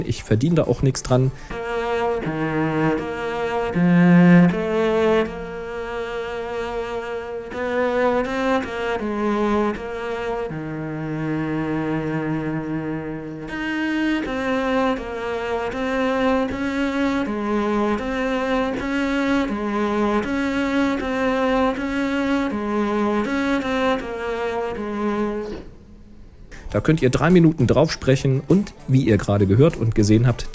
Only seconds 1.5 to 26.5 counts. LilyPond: \new Staff \with { instrumentName = "cello" } { \time 4/4 \tempo 4 = 80 ais4 dis4 ais4 f4 | a4 ais2. | b4 c'8 ais8 gis4 ais4 | dis1 |
dis'4 c'4 ais4 c'4 | cis'4 gis4 c'4 cis'4 | gis4 cis'4 c'4 cis'4 | gis4 cis'8 c'8 ais4 gis4 | }